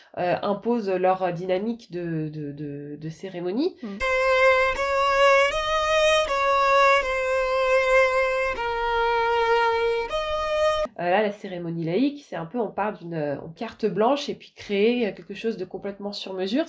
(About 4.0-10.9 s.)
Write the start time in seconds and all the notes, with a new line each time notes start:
4.00 C5
4.76 C#5
5.51 D#5
6.27 C#5
7.02 C5
8.56 A#4
10.09 D#5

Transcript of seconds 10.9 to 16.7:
là, la cérémonie laïque, c'est un peu on part d'une carte blanche et puis créer quelque chose de complètement sur mesure.